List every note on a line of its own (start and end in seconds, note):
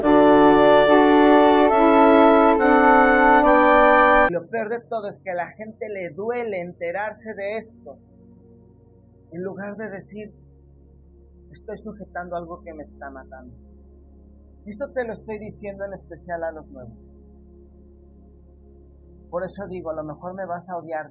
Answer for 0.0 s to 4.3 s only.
0.00 0.86 D3
0.00 0.85 D4
0.00 0.87 F#4
0.00 1.69 D5
0.85 1.71 D4
0.85 1.71 F#4
0.85 3.42 A4
1.69 2.56 C#4
1.69 2.58 E4
1.69 2.54 E5
2.57 3.42 C4
2.57 4.29 D4
2.57 3.44 F#5
3.42 4.28 B3
3.42 4.27 D5
3.42 4.29 G5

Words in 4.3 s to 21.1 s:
lo peor de todo es que a la gente le duele enterarse de esto, en lugar de decir, estoy sujetando algo que me está matando. Esto te lo estoy diciendo en especial a los nuevos. Por eso digo, a lo mejor me vas a odiar,